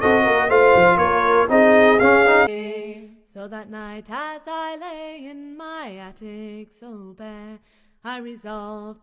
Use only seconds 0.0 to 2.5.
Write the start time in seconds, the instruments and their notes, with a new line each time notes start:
0.00 tuba C4, trombone F#4, horn A4, trumpet D#5
0.23 tuba A#3, horn A#4
0.48 tuba A3, trombone F4, horn C5, trumpet F5
0.75 tuba F3
0.97 tuba A#3, horn A#4, trumpet C#5
1.48 tuba C4, trombone D#4, horn G#4, trumpet D#5
1.99 tuba C#4, trombone C#4, trumpet F5
2.26 trombone D#4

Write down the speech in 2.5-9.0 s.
So that night as I lay in my attic so bare, I resolved